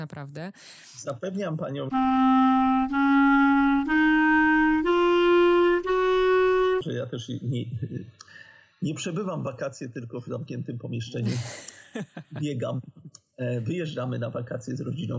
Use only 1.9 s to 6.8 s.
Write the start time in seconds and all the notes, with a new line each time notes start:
1.91 C4
2.89 C#4
3.86 D#4
4.83 F4
5.83 F#4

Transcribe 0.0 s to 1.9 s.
naprawdę. Zapewniam panią,